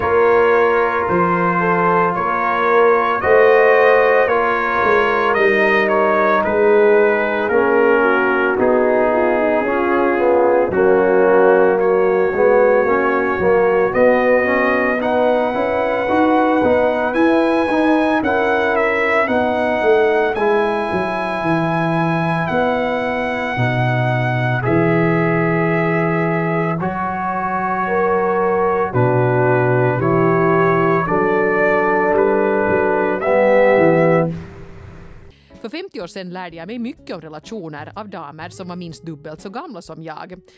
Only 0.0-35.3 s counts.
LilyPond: <<
  \new Staff \with { instrumentName = "trumpet" } { \time 4/4 \tempo 4 = 56 cis''4 c''4 cis''4 dis''4 | cis''4 dis''8 cis''8 b'4 ais'4 | gis'2 fis'4 cis''4~ | cis''4 dis''4 fis''2 |
gis''4 fis''8 e''8 fis''4 gis''4~ | gis''4 fis''2 e''4~ | e''4 cis''2 b'4 | cis''4 d''4 b'4 e''4 | }
  \new Staff \with { instrumentName = "horn" } { \time 4/4 ais'4. a'8 ais'4 c''4 | ais'2 gis'4. fis'8~ | fis'8 f'16 dis'16 f'4 cis'4 fis'4~ | fis'2 b'2~ |
b'4 ais'4 b'2~ | b'1~ | b'2 ais'4 fis'4 | g'4 a'2 g'4 | }
  \new Staff \with { instrumentName = "trombone" } { \time 4/4 f'2. fis'4 | f'4 dis'2 cis'4 | dis'4 cis'8 b8 ais4. b8 | cis'8 ais8 b8 cis'8 dis'8 e'8 fis'8 dis'8 |
e'8 dis'8 e'4 dis'4 e'4~ | e'2 dis'4 gis'4~ | gis'4 fis'2 d'4 | e'4 d'2 b4 | }
  \new Staff \with { instrumentName = "tuba" } { \time 4/4 ais4 f4 ais4 a4 | ais8 gis8 g4 gis4 ais4 | b4 cis'4 fis4. gis8 | ais8 fis8 b4. cis'8 dis'8 b8 |
e'8 dis'8 cis'4 b8 a8 gis8 fis8 | e4 b4 b,4 e4~ | e4 fis2 b,4 | e4 fis4 g8 fis8 g8 e8 | }
>>